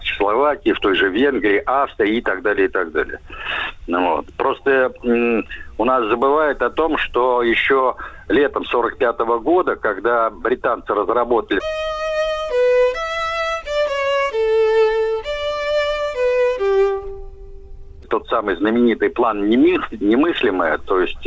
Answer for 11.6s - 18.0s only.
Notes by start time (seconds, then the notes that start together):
11.60 D#5
12.50 B4
12.94 E5
13.65 D5
13.87 C#5
14.31 A4
15.24 D5
16.14 B4
16.58 G4